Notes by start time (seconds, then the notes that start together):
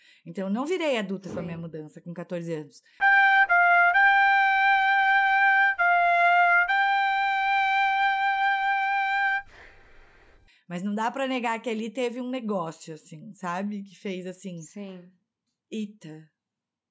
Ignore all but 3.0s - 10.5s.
3.00 G5
3.48 F5
3.93 G5
5.78 F5
6.68 G5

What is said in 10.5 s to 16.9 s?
mas não dá para negar que ali teve um negócio assim, sabe? Que fez assim. Sim. Eita.